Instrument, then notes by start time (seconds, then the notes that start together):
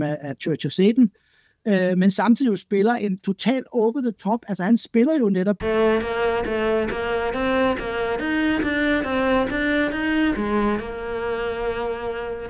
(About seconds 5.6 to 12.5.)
cello
5.61 A3
6.01 A#3
6.45 A3
6.90 A#3
7.33 C4
7.79 A#3
8.19 D#4
8.62 D4
9.04 C4
9.50 D4
9.91 D#4
10.36 G#3
10.79 A#3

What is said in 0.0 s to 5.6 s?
af, af Church of Satan, øh, Øh, men samtidig jo spiller en total over the top. Altså han spiller jo netop